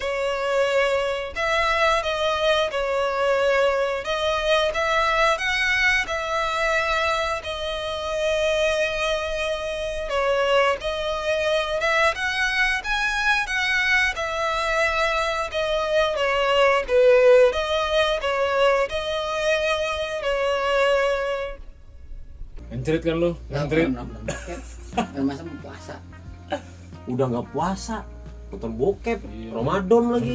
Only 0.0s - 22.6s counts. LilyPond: \new Staff \with { instrumentName = "violin" } { \time 4/4 \tempo 4 = 89 cis''2 e''4 dis''4 | cis''2 dis''4 e''4 | fis''4 e''2 dis''4~ | dis''2. cis''4 |
dis''4. e''8 fis''4 gis''4 | fis''4 e''2 dis''4 | cis''4 b'4 dis''4 cis''4 | dis''2 cis''2 | }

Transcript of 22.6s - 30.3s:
ngerit kan lu. Dan masa puasa. Udah nggak puasa, nonton bokep, Iya. Ramadan lagi.